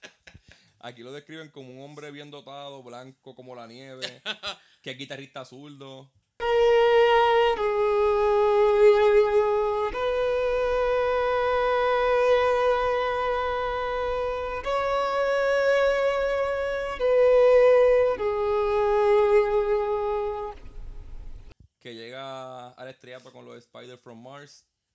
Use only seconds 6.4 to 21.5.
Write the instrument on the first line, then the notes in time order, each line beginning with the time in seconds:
violin
6.40 A#4
7.57 G#4
9.92 B4
14.64 C#5
16.99 B4
18.16 G#4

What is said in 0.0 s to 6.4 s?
Aquí lo describen como un hombre bien dotado, blanco como la nieve, que es guitarrista zurdo,